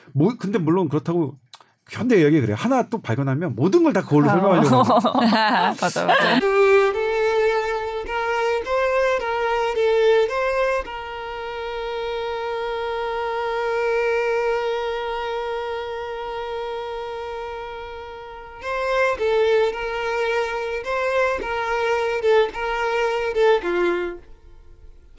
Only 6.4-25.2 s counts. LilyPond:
\new Staff \with { instrumentName = "violin" } { \time 4/4 \tempo 4 = 108 g'4 a'2 ais'4 | c''4 ais'4 a'4 c''4 | ais'1~ | ais'1~ |
ais'1~ | ais'2 c''4 a'4 | ais'2 c''4 ais'4~ | ais'8 a'8 ais'4. a'8 f'4 | }